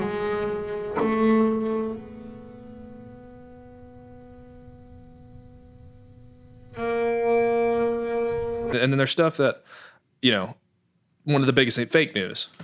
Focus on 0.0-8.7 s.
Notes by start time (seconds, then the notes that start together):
0.00 G#3
0.99 A3
1.93 B3
6.77 A#3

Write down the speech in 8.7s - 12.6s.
and then there's stuff that you know, one of the biggest thing, fake news,